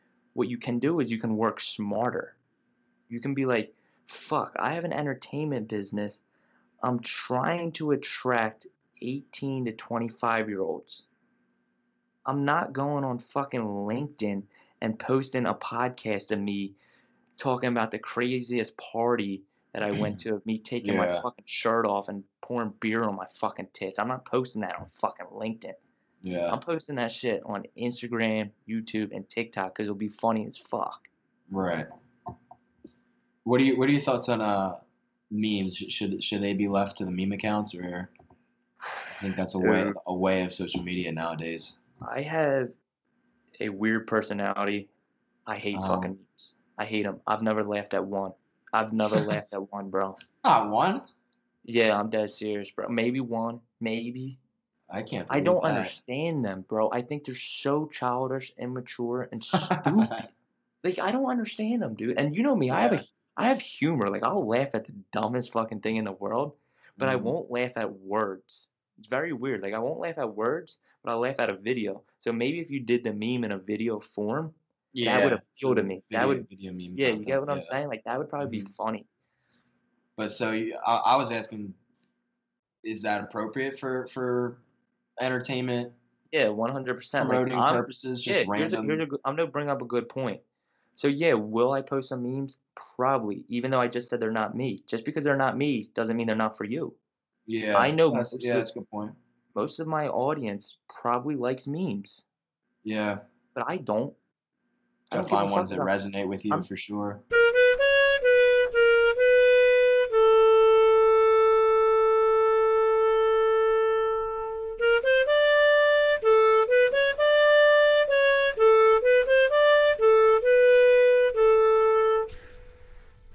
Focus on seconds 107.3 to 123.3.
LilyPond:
\new Staff \with { instrumentName = "clarinet" } { \time 4/4 \tempo 4 = 128 ais'8 b'8 cis''4 b'4 ais'4 | b'2 a'2~ | a'1~ | a'1 |
ais'8 c''8 d''2 a'4 | b'8 cis''8 d''2 cis''4 | a'4 b'8 c''8 d''4 a'4 | b'2 a'2 | }